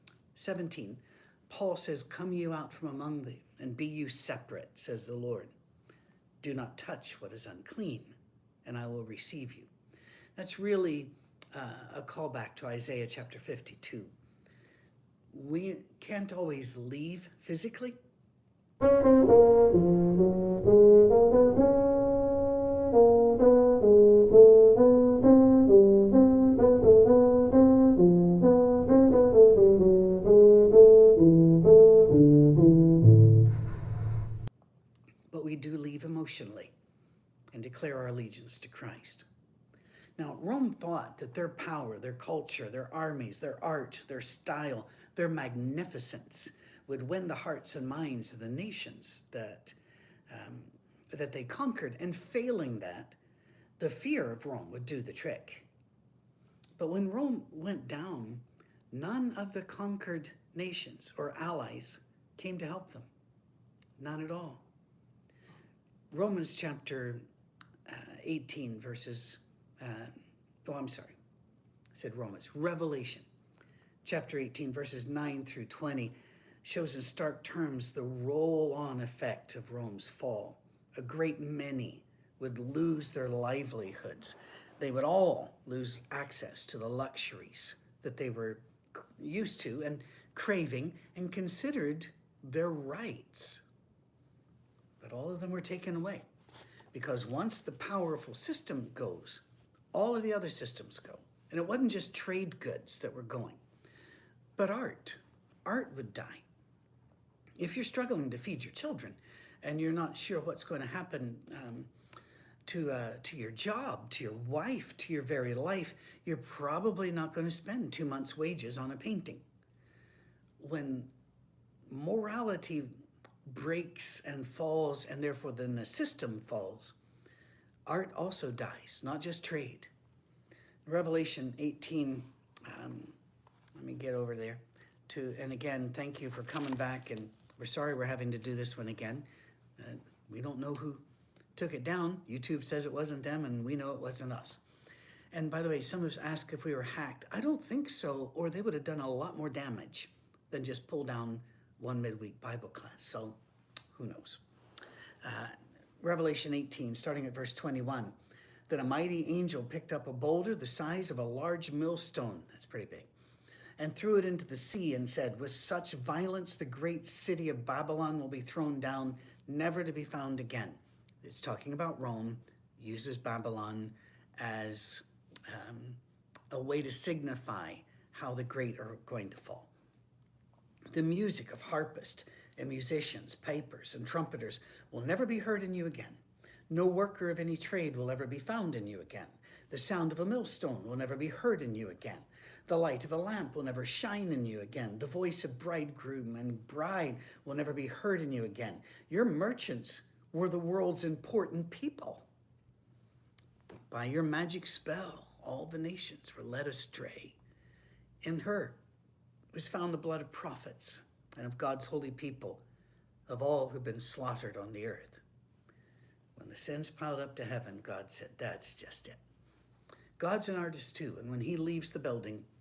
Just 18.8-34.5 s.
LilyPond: \new Staff \with { instrumentName = "tuba" } { \time 4/4 \tempo 4 = 131 cis'8 c'8 ais4 f4 fis4 | gis4 ais8 b8 cis'2~ | cis'4 ais4 b4 gis4 | a4 b4 c'4 g4 |
c'4 b8 a8 b4 c'4 | f4 b4 c'8 b8 a8 g8 | fis4 gis4 a4 e4 | a4 d4 e4 a,4 | }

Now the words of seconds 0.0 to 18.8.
17, Paul says, Come you out from among them, and be you separate, says the Lord. Do not touch what is unclean, and I will receive you. That's really uh, a callback to Isaiah chapter 52. We can't always leave physically,